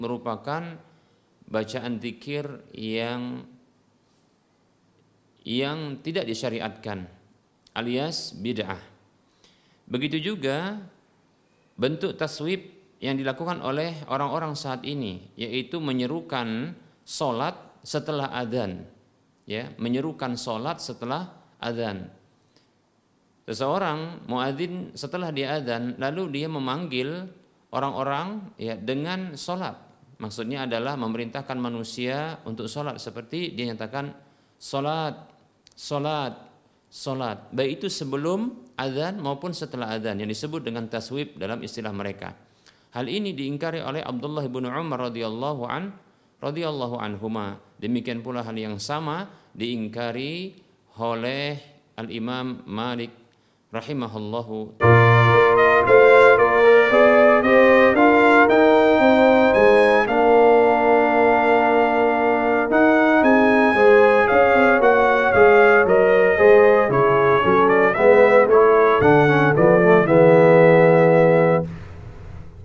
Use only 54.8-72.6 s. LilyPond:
<<
  \new Staff \with { instrumentName = "trumpet" } { \time 4/4 \tempo 4 = 114 d''4. dis''8 f''4 d''4~ | d''4 dis''4 f''4 g''4~ | g''4 gis''4 f''2~ | f''2. fis''4 |
gis''2 f''4 fis''4 | f''4 dis''2 cis''4~ | cis''8 d''8 e''4 cis''4 fis''4 | d''4 e''2. | }
  \new Staff \with { instrumentName = "horn" } { \time 4/4 ais'2 c''4 ais'4 | d''4 c''4 ais'2 | c''2 ais'2~ | ais'1 |
gis'4 c''4 cis''2~ | cis''2 c''4 gis'4 | a'4 b'4 a'2~ | a'4 gis'2. | }
  \new Staff \with { instrumentName = "trombone" } { \time 4/4 f'2.~ f'8 ais'8 | gis'4 g'4 f'4 dis'4~ | dis'2 d'2~ | d'2. dis'4~ |
dis'4 gis'2 fis'4 | gis'4 ais'4 gis'4 e'4 | cis'4 b4 e'4 d'8 cis'8 | b8 a8 b2. | }
  \new Staff \with { instrumentName = "tuba" } { \time 4/4 ais,4 ais4 a4 ais4 | b4 c'4 d'4 dis'4 | c'4 gis4 ais2~ | ais2. dis'4 |
c'4 gis4 cis'8 c'8 ais4 | gis4 fis4 gis4 cis4 | fis4 gis4 a4 d4 | f4 e2. | }
>>